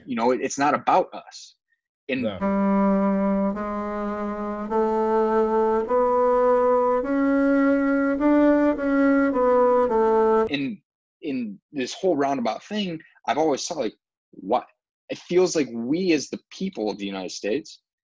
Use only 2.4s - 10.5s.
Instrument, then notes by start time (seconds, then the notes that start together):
bassoon
2.40 G3
3.54 G#3
4.69 A3
5.87 B3
7.02 C#4
8.18 D4
8.76 C#4
9.32 B3
9.88 A3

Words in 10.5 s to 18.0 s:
in in this whole roundabout thing, I've always thought like what it feels like we as the people of the United States